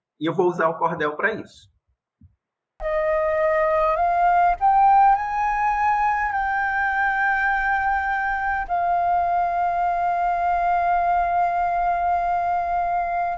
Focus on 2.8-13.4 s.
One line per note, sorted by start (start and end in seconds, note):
2.80 3.96 D#5
3.96 4.54 F5
4.60 5.15 G5
5.15 6.31 G#5
6.31 8.67 G5
8.67 13.37 F5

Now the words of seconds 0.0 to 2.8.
E eu vou usar o cordel para isso.